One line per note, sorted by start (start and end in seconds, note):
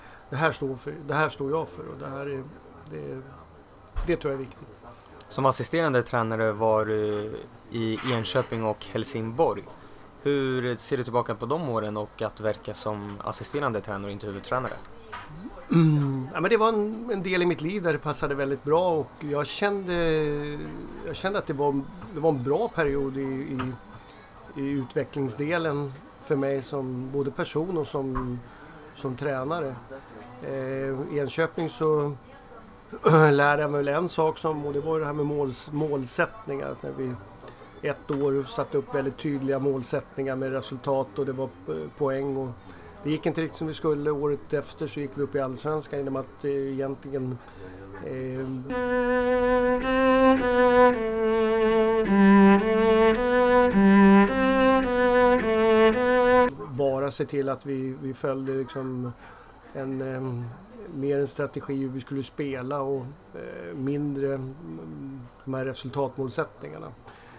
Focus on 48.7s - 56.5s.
48.70 49.81 B3
49.82 50.38 C4
50.39 50.94 B3
50.94 52.05 A3
52.07 52.59 G3
52.59 53.15 A3
53.15 53.71 B3
53.73 54.28 G3
54.28 54.83 C4
54.83 55.39 B3
55.41 55.93 A3
55.93 56.49 B3